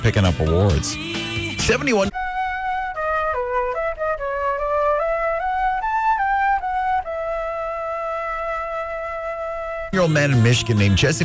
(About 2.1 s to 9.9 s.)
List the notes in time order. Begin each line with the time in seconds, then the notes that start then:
2.12 F#5
2.94 D#5
3.33 B4
3.74 E5
3.97 D#5
4.18 C#5
4.58 D5
4.99 E5
5.39 F#5
5.81 A5
6.18 G5
6.60 F#5
7.04 E5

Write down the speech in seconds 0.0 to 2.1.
picking up awards. 71